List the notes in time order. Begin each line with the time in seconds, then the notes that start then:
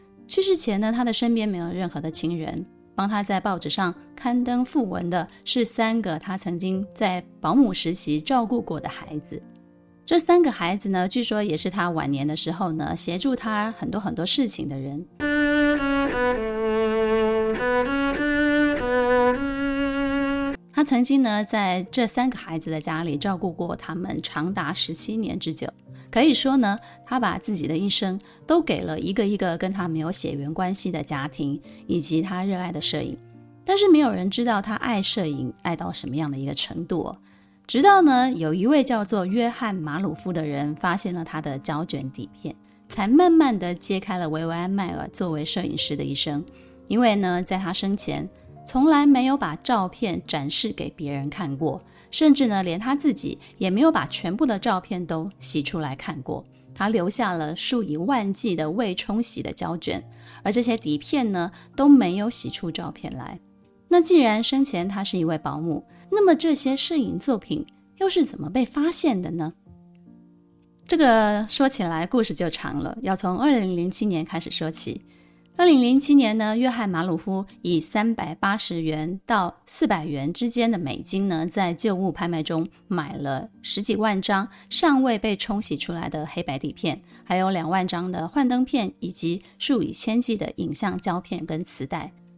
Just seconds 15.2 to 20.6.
15.20 D4
15.77 C#4
16.12 B3
16.35 A3
17.58 B3
17.85 C#4
18.17 D4
18.79 B3
19.35 C#4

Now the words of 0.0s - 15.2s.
去世前呢，他的身边没有任何的亲人。帮他在报纸上刊登讣文的是三个他曾经在保姆时期照顾过的孩子。这三个孩子呢，据说也是他晚年的时候呢协助他很多很多事情的人。